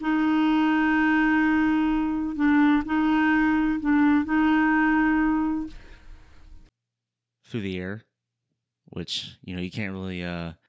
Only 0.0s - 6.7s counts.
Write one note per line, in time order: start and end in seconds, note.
0.00 2.35 D#4
2.35 2.82 D4
2.85 3.79 D#4
3.79 4.25 D4
4.25 5.66 D#4